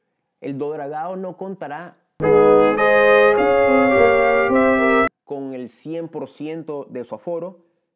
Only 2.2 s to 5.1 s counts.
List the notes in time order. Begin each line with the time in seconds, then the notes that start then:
2.20 G#3 B3 D#4 G#4
2.76 G#4 C5 D#5
3.33 C#4 C#5 F5
3.67 C4
3.89 G4
3.96 A#3
4.48 C4 C5 E5
4.78 A#4